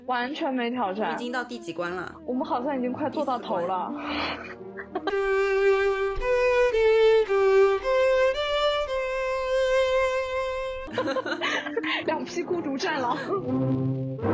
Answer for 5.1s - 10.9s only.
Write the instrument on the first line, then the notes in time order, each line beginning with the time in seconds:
violin
5.10 G4
6.21 B4
6.72 A4
7.27 G4
7.82 C5
8.34 D5
8.86 C5